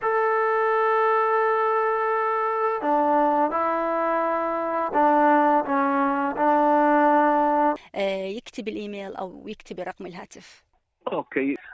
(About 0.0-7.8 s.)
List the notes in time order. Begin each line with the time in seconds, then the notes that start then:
0.02 A4
2.81 D4
3.50 E4
4.93 D4
5.65 C#4
6.36 D4